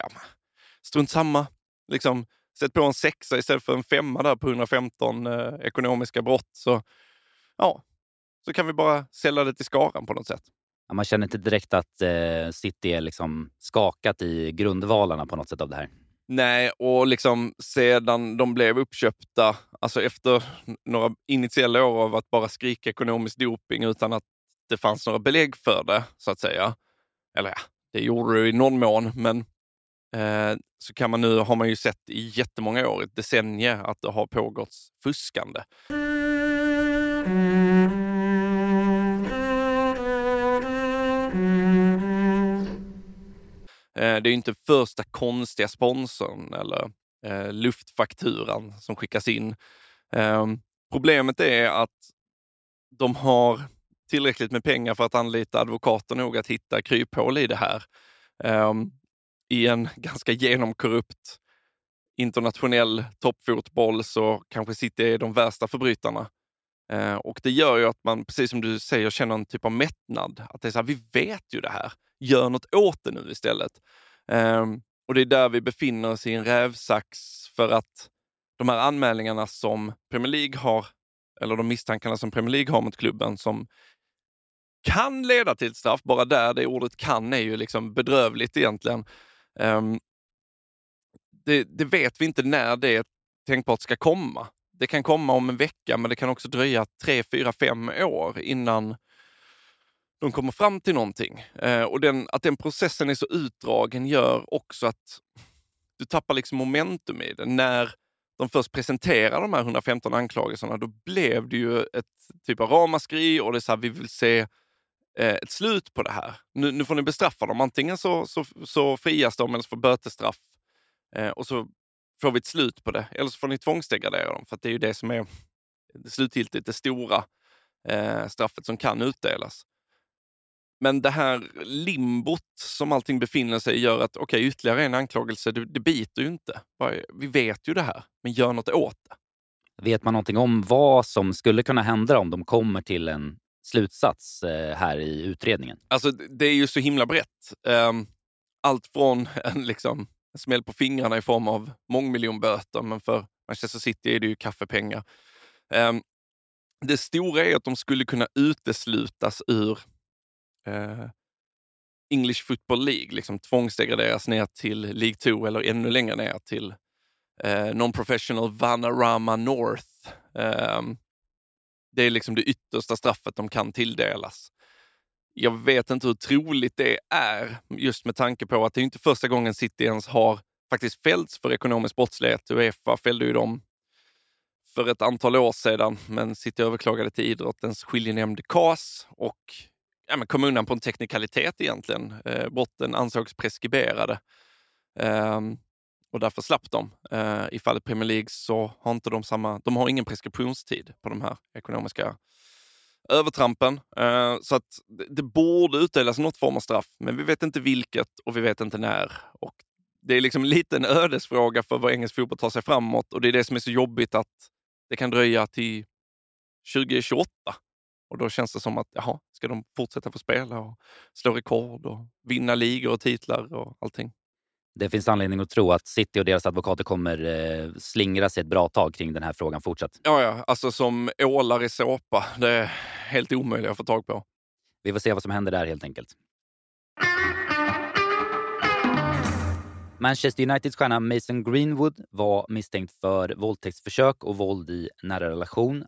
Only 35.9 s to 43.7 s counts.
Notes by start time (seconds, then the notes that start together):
35.90 D4
37.25 F#3
37.89 G3
39.30 C4
39.96 B3
40.62 C4
41.32 F#3
41.98 G3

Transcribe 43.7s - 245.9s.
Eh, det är inte första konstiga sponsorn eller eh, luftfakturan som skickas in. Eh, problemet är att de har tillräckligt med pengar för att anlita advokater nog att hitta kryphål i det här. Um, I en ganska genomkorrupt internationell toppfotboll så kanske City är de värsta förbrytarna. Uh, och det gör ju att man, precis som du säger, känner en typ av mättnad. Att det är så här, vi vet ju det här. Gör något åt det nu istället. Um, och det är där vi befinner oss i en rävsax för att de här anmälningarna som Premier League har, eller de misstankarna som Premier League har mot klubben som kan leda till ett straff. Bara där, det ordet kan är ju liksom bedrövligt egentligen. Um, det, det, vet vi inte när det tänkbart ska komma. Det kan komma om en vecka, men det kan också dröja tre, fyra, fem år innan de kommer fram till någonting. Uh, och den, att den processen är så utdragen gör också att du tappar liksom momentum i det. När de först presenterar de här 115 anklagelserna, då blev det ju ett typ av ramaskri och det är så här, vi vill se eh, Eh, ett slut på det här. Nu, nu får ni bestraffa dem. Antingen så, så, så frias de eller så får bötesstraff. Eh, och så får vi ett slut på det. Eller så får ni tvångsdegradera dem. För det är ju det som är slutgiltigt det stora eh, straffet som kan utdelas. Men det här limbot som allting befinner sig i gör att okej, okay, ytterligare en anklagelse, det, det biter ju inte. Vi vet ju det här, men gör något åt det. Vet man någonting om vad som skulle kunna hända om de kommer till en slutsats eh, här i utredningen? Alltså, det är ju så himla brett. Ehm, allt från en liksom, smäll på fingrarna i form av mångmiljonböter, men för Manchester City är det ju kaffepengar. Ehm, det stora är att de skulle kunna uteslutas ur eh, English Football League, liksom tvångsdegraderas ner till League 2 eller ännu längre ner till eh, Non-Professional Vanarama North. Um, det är liksom det yttersta straffet de kan tilldelas. Jag vet inte hur troligt det är, just med tanke på att det är inte första gången City ens har faktiskt fällts för ekonomisk brottslighet. Uefa fällde ju dem för ett antal år sedan, men City överklagade till idrottens skiljenämnd CAS och ja, men kom undan på en teknikalitet egentligen. Eh, brotten ansågs preskriberade. Um, och därför slapp de. Eh, I fallet Premier League så har inte de samma, de har ingen preskriptionstid på de här ekonomiska övertrampen. Eh, så att det, det borde utdelas något form av straff, men vi vet inte vilket och vi vet inte när. Och det är liksom lite en ödesfråga för vad engelsk fotboll tar sig framåt och det är det som är så jobbigt att det kan dröja till 2028. Och då känns det som att, jaha, ska de fortsätta få spela och slå rekord och vinna ligor och titlar och allting? Det finns anledning att tro att City och deras advokater kommer eh, slingra sig ett bra tag kring den här frågan fortsatt. Ja, ja, alltså som ålar i såpa. Det är helt omöjligt att få tag på. Vi får se vad som händer där helt enkelt. Manchester Uniteds stjärna Mason Greenwood var misstänkt för våldtäktsförsök och våld i nära relation.